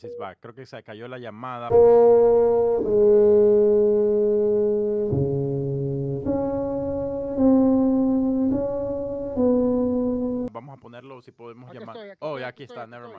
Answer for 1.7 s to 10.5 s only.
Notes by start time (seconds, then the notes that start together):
1.70 A#3
2.84 G#3
5.11 C#3
6.25 C#4
7.36 C4
8.51 C#4
9.36 B3